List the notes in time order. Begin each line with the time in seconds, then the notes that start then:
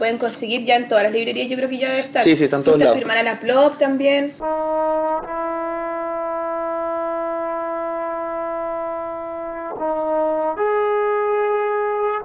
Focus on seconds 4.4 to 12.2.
4.40 D#4
5.23 E4
9.78 D#4
10.56 G#4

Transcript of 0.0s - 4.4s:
pueden conseguir ya en todas las librerías, yo creo que ya debe estar. Sí, sí, está en todos a lados. firmar a la Plop también.